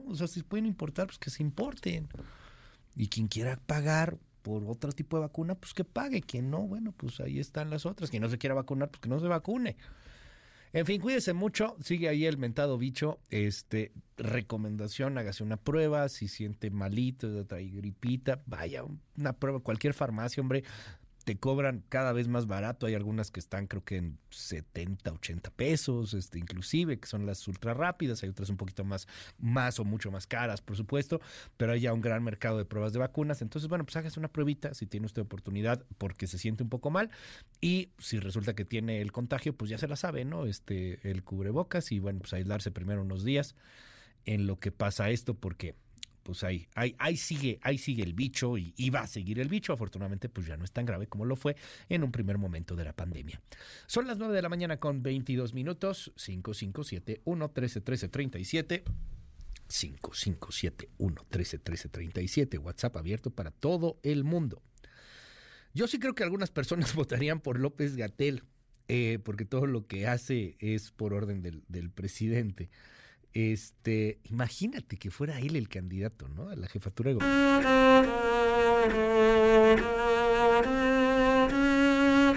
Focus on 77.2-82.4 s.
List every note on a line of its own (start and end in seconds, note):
77.20 77.62 C#4
77.63 78.04 C4
78.04 78.89 A#3
78.91 79.77 A3
79.79 80.64 A#3
80.64 81.49 C4
81.50 82.35 C#4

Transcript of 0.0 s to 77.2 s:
O sea, si pueden importar, pues que se importen. Y quien quiera pagar por otro tipo de vacuna, pues que pague. Quien no, bueno, pues ahí están las otras. Quien no se quiera vacunar, pues que no se vacune. En fin, cuídese mucho. Sigue ahí el mentado bicho. Este, recomendación, hágase una prueba. Si siente malito, trae gripita, vaya, una prueba, cualquier farmacia, hombre te cobran cada vez más barato. Hay algunas que están creo que en 70, 80 pesos, este, inclusive, que son las ultra rápidas. Hay otras un poquito más, más o mucho más caras, por supuesto, pero hay ya un gran mercado de pruebas de vacunas. Entonces, bueno, pues hágase una pruebita si tiene usted oportunidad porque se siente un poco mal. Y si resulta que tiene el contagio, pues ya se la sabe, ¿no? Este, el cubrebocas y bueno, pues aislarse primero unos días en lo que pasa esto porque pues ahí, ahí, ahí, sigue, ahí sigue el bicho y, va a seguir el bicho. Afortunadamente, pues ya no es tan grave como lo fue en un primer momento de la pandemia. Son las 9 de la mañana con 22 minutos, 5571 131337. 5571 131337, WhatsApp abierto para todo el mundo. Yo sí creo que algunas personas votarían por López Gatel, eh, porque todo lo que hace es por orden del, del presidente. Este, imagínate que fuera él el candidato, ¿no? A la jefatura